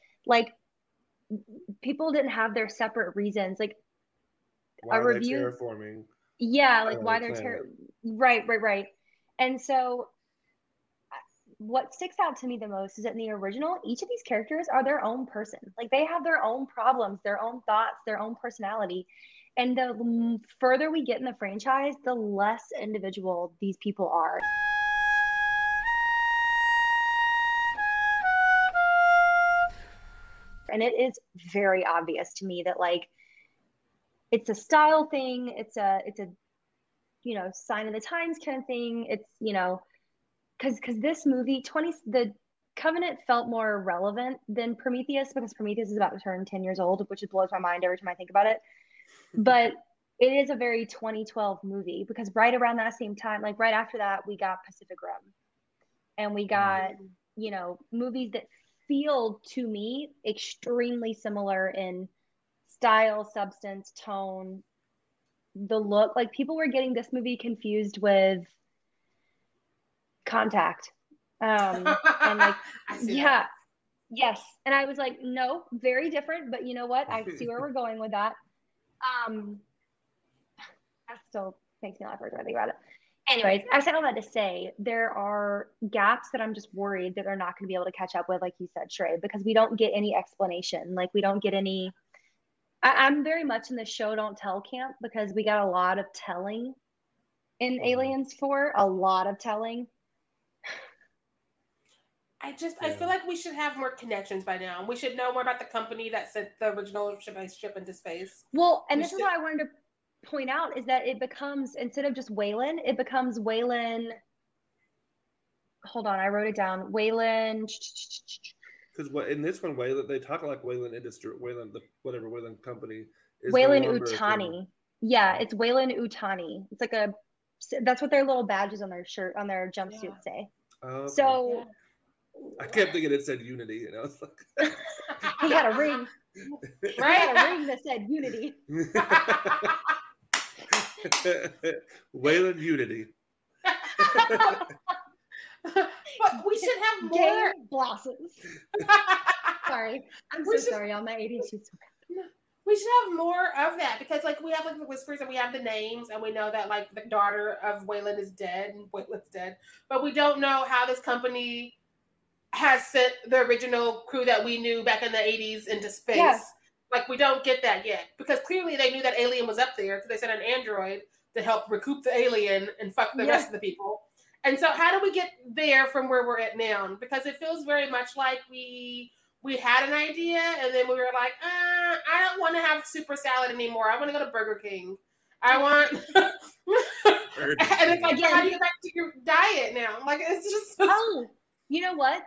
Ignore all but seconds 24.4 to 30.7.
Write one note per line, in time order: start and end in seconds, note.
24.40 25.83 G#5
25.83 27.75 A#5
27.76 28.22 G#5
28.22 28.70 F#5
28.73 29.69 F5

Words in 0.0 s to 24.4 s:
Like, people didn't have their separate reasons. Like, Why a are they review- terraforming? yeah, like why they're ter- right, right, right. And so what sticks out to me the most is that in the original, each of these characters are their own person. Like they have their own problems, their own thoughts, their own personality. And the further we get in the franchise, the less individual these people are.